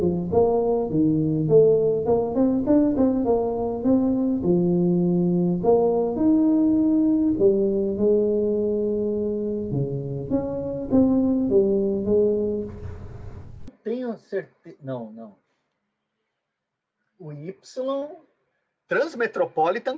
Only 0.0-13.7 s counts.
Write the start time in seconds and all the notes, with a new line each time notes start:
0.00 F3
0.32 A#3
0.90 D#3
1.48 A3
2.05 A#3
2.34 C4
2.66 D4
2.97 C4
3.25 A#3
3.83 C4
4.43 F3
5.63 A#3
6.16 D#4
7.38 G3
7.97 G#3
9.71 C#3
10.30 C#4
10.91 C4
11.49 G3
12.05 G#3